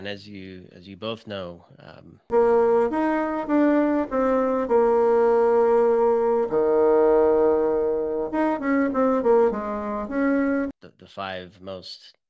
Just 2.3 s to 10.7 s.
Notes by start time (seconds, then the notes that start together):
2.30 A#3
2.90 D#4
3.47 D4
4.10 C4
4.68 A#3
6.49 D#3
8.31 D#4
8.59 C#4
8.93 C4
9.22 A#3
9.51 G#3
10.08 C#4